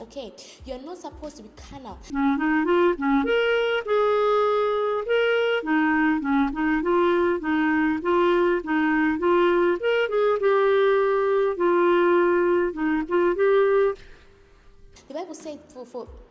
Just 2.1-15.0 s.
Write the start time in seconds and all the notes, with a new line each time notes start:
2.10 C#4
2.37 D#4
2.64 F4
2.97 C#4
3.24 A#4
3.85 G#4
5.05 A#4
5.63 D#4
6.20 C#4
6.52 D#4
6.82 F4
7.40 D#4
8.02 F4
8.63 D#4
9.18 F4
9.79 A#4
10.08 G#4
10.39 G4
11.56 F4
12.73 D#4
13.08 F4
13.35 G4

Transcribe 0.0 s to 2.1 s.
Okay, you're not supposed to be carnal.